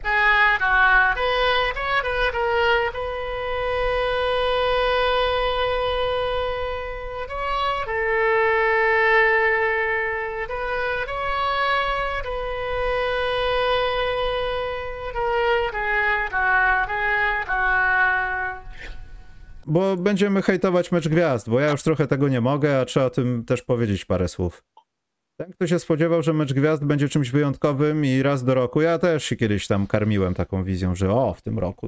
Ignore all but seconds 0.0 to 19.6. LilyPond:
\new Staff \with { instrumentName = "oboe" } { \time 4/4 \tempo 4 = 103 gis'4 fis'4 b'4 cis''8 b'8 | ais'4 b'2.~ | b'1~ | b'8 cis''4 a'2~ a'8~ |
a'2 b'4 cis''4~ | cis''4 b'2.~ | b'2 ais'4 gis'4 | fis'4 gis'4 fis'2 | }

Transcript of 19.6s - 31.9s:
bo będziemy hejtować mecz gwiazd, bo ja już trochę tego nie mogę, a trzeba o tym też powiedzieć parę słów. Ten, kto się spodziewał, że mecz gwiazd będzie czymś wyjątkowym i raz do roku, ja też się kiedyś tam karmiłem taką wizją, że o, w tym roku